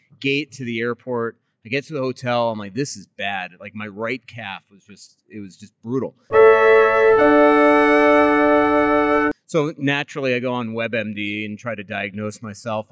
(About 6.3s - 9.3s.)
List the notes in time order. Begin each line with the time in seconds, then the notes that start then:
6.30 A3 A4 C#5 E5
7.17 D4 D5 F#5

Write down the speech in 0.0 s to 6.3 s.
gate to the airport. I get to the hotel. I'm like, this is bad. Like my right calf was just, it was just brutal.